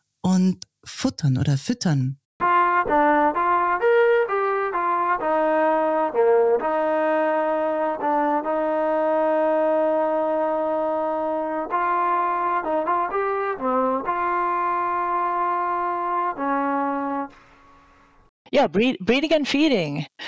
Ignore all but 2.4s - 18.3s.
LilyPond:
\new Staff \with { instrumentName = "trombone" } { \time 4/4 \tempo 4 = 129 f'4 d'4 f'4 ais'4 | g'4 f'4 dis'2 | ais4 dis'2. | d'4 dis'2.~ |
dis'1 | f'2 dis'8 f'8 g'4 | c'4 f'2.~ | f'2 cis'2 | }